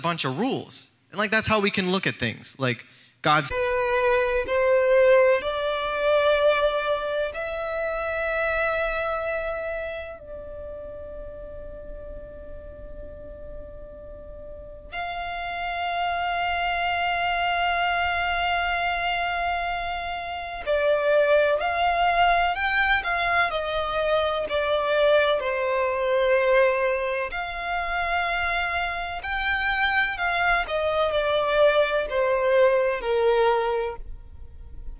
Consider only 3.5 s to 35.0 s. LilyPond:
\new Staff \with { instrumentName = "violin" } { \time 4/4 \tempo 4 = 63 b'4 c''4 d''2 | e''2. d''4~ | d''1 | f''1~ |
f''2 d''4 f''4 | g''8 f''8 dis''4 d''4 c''4~ | c''4 f''2 g''4 | f''8 dis''8 d''4 c''4 ais'4 | }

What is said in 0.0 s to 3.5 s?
bunch of rules. And like that's how we can look at things. Like God's